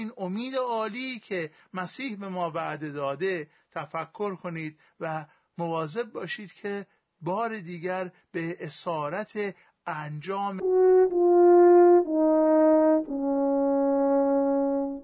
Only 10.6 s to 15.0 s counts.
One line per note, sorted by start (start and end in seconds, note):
10.60 11.09 F#4
11.10 12.04 F4
12.04 13.03 D#4
13.07 15.04 C#4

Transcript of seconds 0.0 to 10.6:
این امید عالی که مسیح به ما وعده داده تفکر کنید و مواظب باشید که بار دیگر به اسارت انجام